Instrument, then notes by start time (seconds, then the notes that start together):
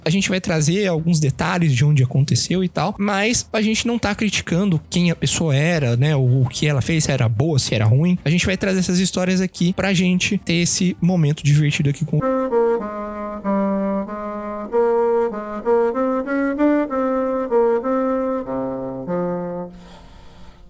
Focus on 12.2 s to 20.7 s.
bassoon
12.20 C4
12.49 A#3
12.78 G#3
13.43 G3
14.06 G#3
14.70 A#3
15.30 G#3
15.64 A#3
15.93 C4
16.24 C#4
16.56 D4
16.89 C4
17.49 A#3
17.82 C4
18.44 C3
19.06 F3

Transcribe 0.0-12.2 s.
A gente vai trazer alguns detalhes de onde aconteceu e tal, mas a gente não tá criticando quem a pessoa era, né? O que ela fez, se era boa, se era ruim. A gente vai trazer essas histórias aqui pra gente ter esse momento divertido aqui com